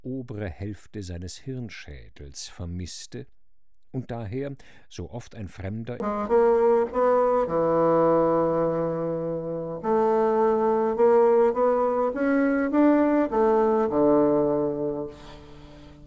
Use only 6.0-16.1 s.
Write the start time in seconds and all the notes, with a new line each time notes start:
6.00 G#3
6.28 A#3
6.92 B3
7.47 E3
9.82 A3
10.96 A#3
11.53 B3
12.14 C#4
12.71 D4
13.30 A3
13.90 D3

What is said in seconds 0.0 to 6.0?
obere Hälfte seines Hirnschädels vermißte, und daher, so oft ein Fremder